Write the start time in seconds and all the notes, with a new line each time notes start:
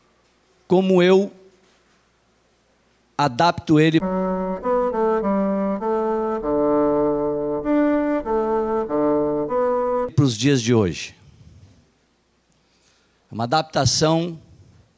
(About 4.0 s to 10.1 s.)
4.00 F#3
4.62 B3
4.91 A3
5.21 G3
5.79 A3
6.41 D3
7.63 D4
8.24 A3
8.87 D3
9.47 B3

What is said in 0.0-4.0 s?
como eu adapto ele